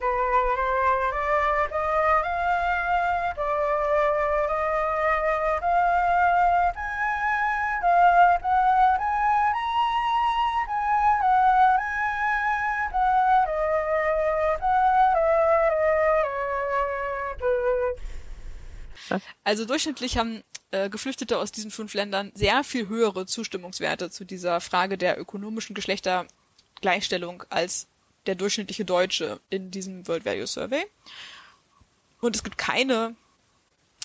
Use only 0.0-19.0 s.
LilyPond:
\new Staff \with { instrumentName = "flute" } { \time 4/4 \tempo 4 = 107 b'4 c''4 d''4 dis''4 | f''2 d''2 | dis''2 f''2 | gis''2 f''4 fis''4 |
gis''4 ais''2 gis''4 | fis''4 gis''2 fis''4 | dis''2 fis''4 e''4 | dis''4 cis''2 b'4 | }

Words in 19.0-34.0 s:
Also durchschnittlich haben äh, Geflüchtete aus diesen fünf Ländern sehr viel höhere Zustimmungswerte zu dieser Frage der ökonomischen Geschlechtergleichstellung als der durchschnittliche Deutsche in diesem World Value Survey. Und es gibt keine